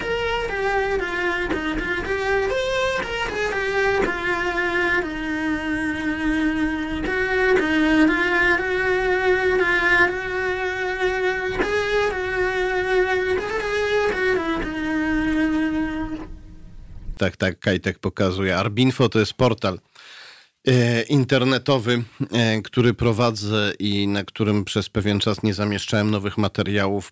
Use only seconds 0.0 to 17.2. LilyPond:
\new Staff \with { instrumentName = "cello" } { \time 4/4 \tempo 4 = 119 ais'4 g'4 f'4 dis'8 f'8 | g'4 c''4 ais'8 gis'8 g'4 | f'2 dis'2~ | dis'2 fis'4 dis'4 |
f'4 fis'2 f'4 | fis'2. gis'4 | fis'2~ fis'8 gis'16 a'16 gis'4 | fis'8 e'8 dis'2. | }